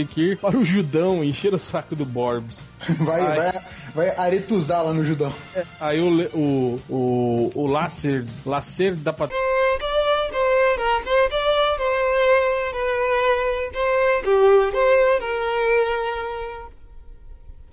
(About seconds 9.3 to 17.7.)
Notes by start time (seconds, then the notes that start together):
9.30 C5
9.80 D5
10.32 C5
10.77 A#4
11.05 C5
11.30 D5
11.78 C5
12.72 B4
13.74 C5
14.24 G4
14.73 C5
15.20 A#4